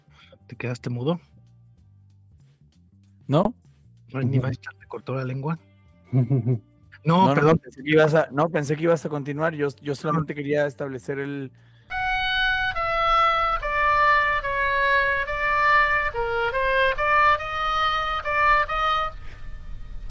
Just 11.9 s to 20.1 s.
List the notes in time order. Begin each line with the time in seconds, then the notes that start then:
11.90 F#5
12.74 E5
13.61 D5
14.42 C#5
15.26 D5
16.14 A#4
16.52 C5
16.97 D5
17.38 D#5
18.23 D5
18.68 D#5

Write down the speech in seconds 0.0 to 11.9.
¿te quedaste mudo? ¿No? ¿Ni te cortó la lengua? No, perdón. pensé que ibas a, no, pensé que ibas a continuar. Yo, yo solamente quería establecer el.